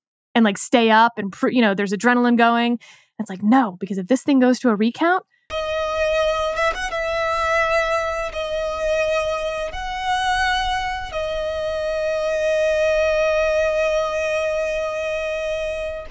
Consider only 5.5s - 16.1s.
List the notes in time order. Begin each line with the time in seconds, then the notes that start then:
5.50 D#5
6.55 E5
6.74 F#5
6.91 E5
8.32 D#5
9.72 F#5
11.11 D#5